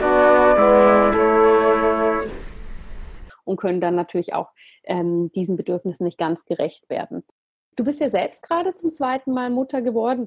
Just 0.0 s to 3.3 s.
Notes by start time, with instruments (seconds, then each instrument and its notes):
0.00 cello B3, trombone D4, trumpet F#4, flute D5
0.56 cello G#3, trombone B3, trumpet E4
1.09 trombone A3, cello A3
1.16 flute C#5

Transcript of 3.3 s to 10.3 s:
und können dann natürlich auch ähm, diesen Bedürfnissen nicht ganz gerecht werden. Du bist ja selbst gerade zum zweiten Mal Mutter geworden.